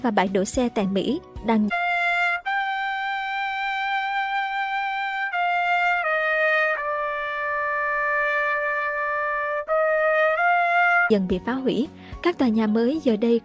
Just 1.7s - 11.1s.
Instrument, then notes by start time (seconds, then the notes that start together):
trumpet
1.70 F5
2.45 G5
5.32 F5
6.03 D#5
6.76 D5
9.67 D#5
10.36 F5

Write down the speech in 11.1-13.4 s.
dần bị phá hủy. Các tòa nhà mới giờ đây